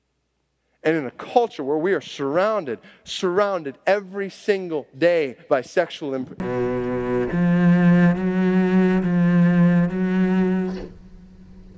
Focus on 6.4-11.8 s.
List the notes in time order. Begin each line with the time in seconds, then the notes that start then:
6.40 B2
7.31 F3
8.15 F#3
9.02 F3
9.89 F#3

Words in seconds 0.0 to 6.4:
And in a culture where we are surrounded, surrounded every single day by sexual